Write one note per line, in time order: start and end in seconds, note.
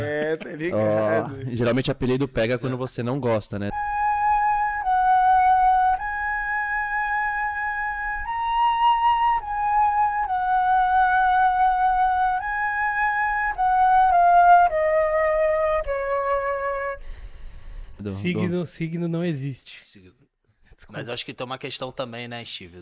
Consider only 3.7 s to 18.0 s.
3.70 4.82 G#5
4.82 5.96 F#5
5.98 8.25 G#5
8.25 9.39 A#5
9.40 10.25 G#5
10.25 12.39 F#5
12.39 13.53 G#5
13.56 14.11 F#5
14.11 14.68 F5
14.69 15.83 D#5
15.85 17.00 C#5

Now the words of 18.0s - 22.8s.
Do, do- Signo, signo não existe. Mas eu acho que tem uma questão também, né, Steve?